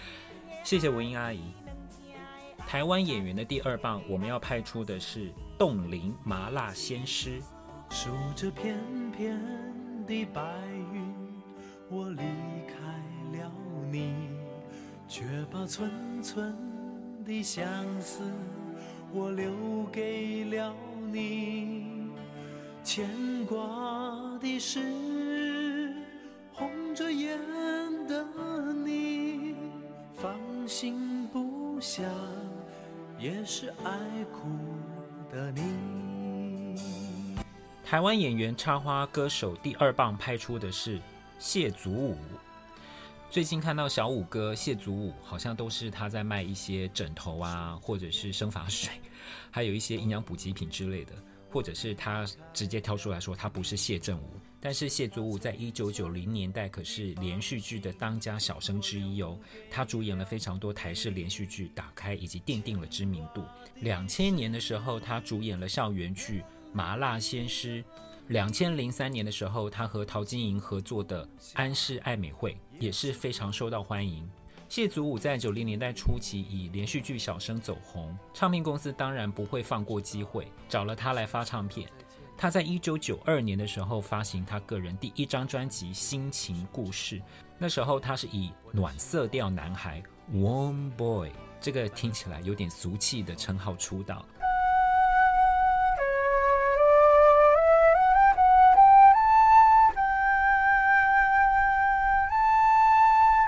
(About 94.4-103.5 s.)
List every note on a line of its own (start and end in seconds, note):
94.40 95.98 F#5
95.98 96.76 C#5
96.76 97.55 D5
97.55 97.94 E5
97.94 98.14 F#5
98.14 98.33 G5
98.35 98.75 F#5
98.75 99.13 G5
99.13 99.92 A5
99.95 102.29 G5
102.29 103.47 A5